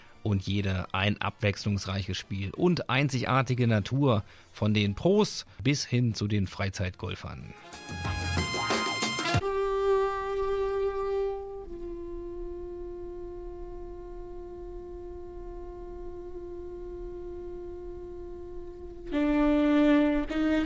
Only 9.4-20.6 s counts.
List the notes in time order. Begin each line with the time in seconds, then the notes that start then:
9.41 G4
11.64 F4
19.12 D4
20.30 D#4